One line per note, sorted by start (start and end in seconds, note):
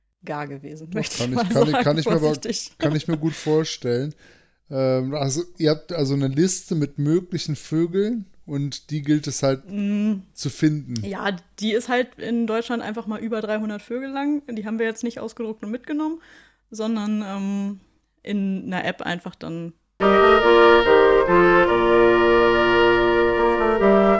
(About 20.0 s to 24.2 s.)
20.00 20.20 G3
20.00 20.40 G4
20.00 21.24 A#4
20.00 20.40 D#5
20.20 20.41 A3
20.40 20.84 A#3
20.40 20.83 F4
20.40 20.82 D5
20.84 21.26 D#3
20.84 21.26 G4
20.84 21.66 C5
21.26 21.68 F3
21.26 23.77 F4
21.26 21.67 A4
21.66 23.36 A#2
21.66 24.18 A#4
21.66 23.76 D5
23.36 23.57 A#3
23.58 23.79 A3
23.77 24.19 G3
23.77 24.19 G4
23.77 24.19 E5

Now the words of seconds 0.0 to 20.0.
gar gewesen, möchte kann ich ich- mal kann sagen, kann ich mir aber-. Kann ich mir gut vorstellen. Ähm, also, ihr habt also eine Liste mit möglichen Vögeln und die gilt es halt Mm, zu finden. Ja, die ist halt in Deutschland einfach mal über 300 Vögel lang. Die haben wir jetzt nicht ausgedruckt und mitgenommen, sondern ähm, in einer App einfach dann